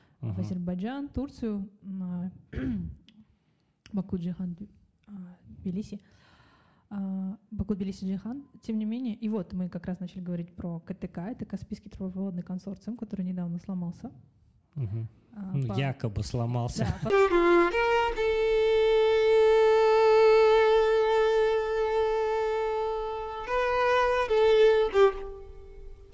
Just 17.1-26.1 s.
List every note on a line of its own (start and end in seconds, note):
17.10 17.30 G4
17.30 17.71 F4
17.71 18.12 A#4
18.16 23.47 A4
23.47 24.28 B4
24.28 24.90 A4
24.93 25.13 G4